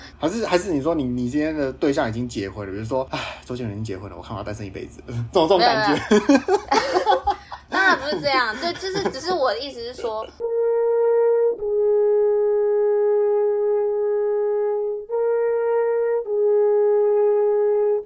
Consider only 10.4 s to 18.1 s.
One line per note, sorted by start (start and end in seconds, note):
10.40 11.58 A#4
11.58 15.08 G#4
15.08 16.25 A#4
16.25 18.01 G#4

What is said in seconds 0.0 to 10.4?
还是还是你说你你今天的对象已经结婚了，比如说，哎，周杰伦已经结婚了，我看我要单身一辈子，这种这种感觉。不是这样，对，就是只是我的意思是说，